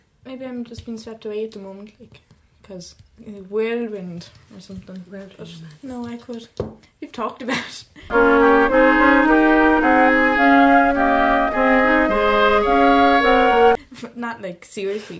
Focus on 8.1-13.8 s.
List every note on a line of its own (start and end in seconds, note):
8.10 8.68 A#3
8.10 8.69 C#4
8.10 8.38 F4
8.10 8.68 C#5
8.40 8.69 G4
8.68 8.97 C4
8.68 10.37 D#4
8.68 9.28 G#4
8.68 9.25 C5
8.97 9.24 C#4
9.24 9.80 D#4
9.24 9.81 G4
9.24 9.82 A#4
9.81 10.36 C4
9.81 10.94 G#4
9.81 10.07 F#5
10.07 10.36 G#5
10.36 11.50 C#4
10.36 10.94 C#4
10.36 10.93 F5
10.94 11.51 A#3
10.94 11.51 G4
10.94 12.64 D#5
11.52 11.81 C4
11.52 12.08 C4
11.52 12.09 G#4
11.83 12.10 D#4
12.08 12.64 G#3
12.08 13.20 G#4
12.08 12.61 C5
12.61 13.22 C#4
12.61 13.74 C#5
12.61 13.21 F5
13.20 13.50 C4
13.20 13.75 A#4
13.20 13.75 F#5
13.50 13.75 A#3